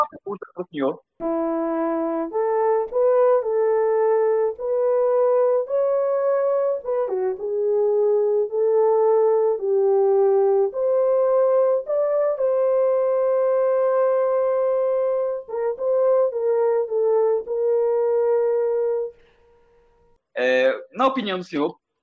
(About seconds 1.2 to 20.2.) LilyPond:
\new Staff \with { instrumentName = "horn" } { \time 4/4 \tempo 4 = 107 e'2 a'4 b'4 | a'2 b'2 | cis''2 b'8 fis'8 gis'4~ | gis'4 a'2 g'4~ |
g'4 c''2 d''4 | c''1~ | c''4. ais'8 c''4 ais'4 | a'4 ais'2. | }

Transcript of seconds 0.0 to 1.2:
Uma pergunta para o senhor.